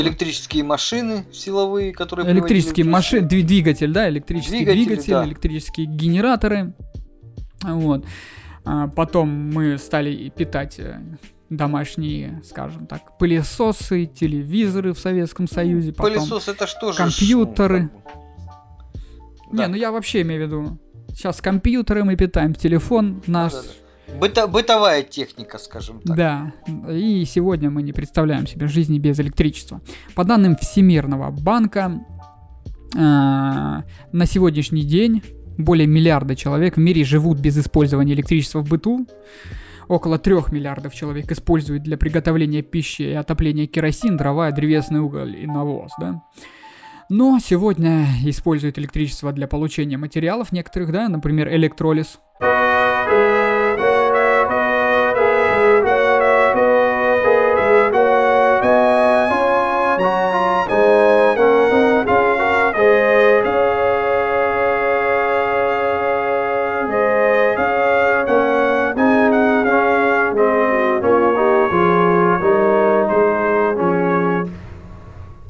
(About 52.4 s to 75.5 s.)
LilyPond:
<<
  \new Staff \with { instrumentName = "trumpet" } { \time 4/4 \tempo 4 = 87 dis''4 e''4 fis''8 e''8 dis''4 | e''4 fis''8 e''8 dis''4. e''8 | fis''4 gis''2 ais''4 | gis''4 fis''4 f''4 dis''4 |
f''1~ | f''4 dis''4 f''4 fis''4 | gis''8 fis''8 f''4 dis''4 cis''4~ | cis''2 c''4 cis''4 | }
  \new Staff \with { instrumentName = "horn" } { \time 4/4 b'2 cis''4 b'4~ | b'4 cis''4 b'2 | cis''4 dis''4 cis''2 | c''4 ais'4 gis'8 ais'8 c''4 |
cis''1~ | cis''4 c''4 cis''2 | gis'2~ gis'8 fis'8 f'8 g'8 | gis'4 ais'4 gis'2 | }
  \new Staff \with { instrumentName = "trombone" } { \time 4/4 fis'4 gis'4 fis'2 | gis'4 fis'2 gis'4 | fis'2 f'4 fis'8 f'8 | dis'4 cis'8 dis'8 f'8 fis'8 gis'4~ |
gis'1~ | gis'2. cis'4 | dis'4 cis'4 c'4 cis'8 dis'8 | f'4 dis'2 cis'4 | }
  \new Staff \with { instrumentName = "tuba" } { \time 4/4 b4 gis4 ais4 b4 | ais8 gis8 ais4 b4 ais8 gis8 | ais4 b4 cis'4 fis4 | gis4 ais8 c'8 cis'4 gis4 |
cis'1~ | cis'4 gis4 cis'4 ais4 | c'4 cis'4 gis4 ais4 | f4 g4 gis4 f4 | }
>>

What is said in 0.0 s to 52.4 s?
Электрические машины силовые, которые Электрические машины, двигатель, да, электрический двигатель, двигатель да. электрические генераторы. Вот. А потом мы стали питать э, домашние, скажем так, пылесосы, телевизоры в Советском Союзе. Потом Пылесос это что же? Компьютеры. Шум, Не, да. ну я вообще имею в виду. Сейчас компьютеры мы питаем, телефон наш. Да, да, да Быто, бытовая техника, скажем так. Да, и сегодня мы не представляем себе жизни без электричества. По данным Всемирного банка, э, на сегодняшний день более миллиарда человек в мире живут без использования электричества в быту. Около трех миллиардов человек используют для приготовления пищи и отопления керосин, дрова, древесный уголь и навоз, да. Но сегодня используют электричество для получения материалов некоторых, да, например, электролиз,